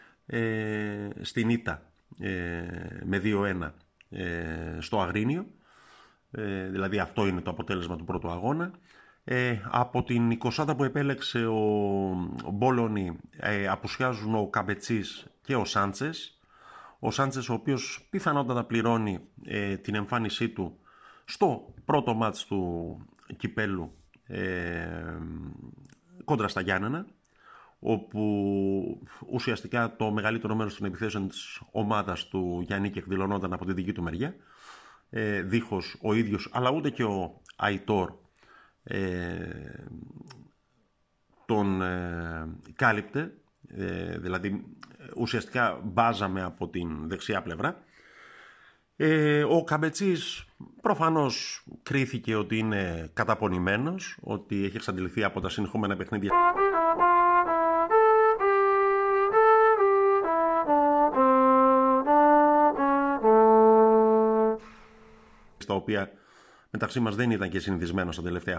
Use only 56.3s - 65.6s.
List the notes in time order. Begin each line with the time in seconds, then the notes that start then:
56.30 F4
56.56 G4
56.73 E4
56.99 F4
57.46 E4
57.90 A4
58.39 G4
59.32 A4
59.77 G4
60.23 E4
60.66 D4
61.14 C4
62.04 D4
62.77 C#4
63.20 A3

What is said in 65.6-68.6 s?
στα οποία μεταξύ μας δεν ήταν και συνηθισμένος τα τελευταία